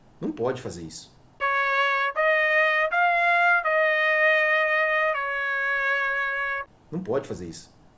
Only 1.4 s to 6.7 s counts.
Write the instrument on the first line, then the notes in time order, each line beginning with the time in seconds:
trumpet
1.40 C#5
2.15 D#5
2.91 F5
3.63 D#5
5.13 C#5